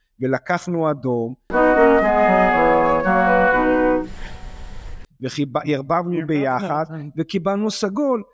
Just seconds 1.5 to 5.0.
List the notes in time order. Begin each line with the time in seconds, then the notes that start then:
1.50 B3 D#4 F#4 D#5
1.74 A#3 C#4
2.01 G#3 B3 G#4
2.26 F#3
2.51 E3 C#5
3.03 F#3 A#3 F#4
3.26 B4
3.51 B2 D#4